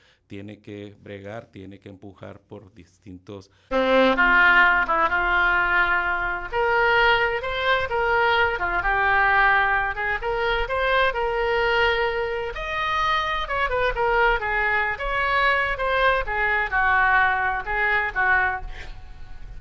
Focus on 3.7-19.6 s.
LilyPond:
\new Staff \with { instrumentName = "oboe" } { \time 4/4 \tempo 4 = 129 c'4 f'4. e'8 f'4~ | f'2 ais'2 | c''4 ais'4. f'8 g'4~ | g'4. gis'8 ais'4 c''4 |
ais'2. dis''4~ | dis''4 cis''8 b'8 ais'4 gis'4~ | gis'16 cis''4.~ cis''16 c''4 gis'4 | fis'2 gis'4 fis'4 | }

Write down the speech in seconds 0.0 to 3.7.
tiene que bregar, tiene que empujar por distintas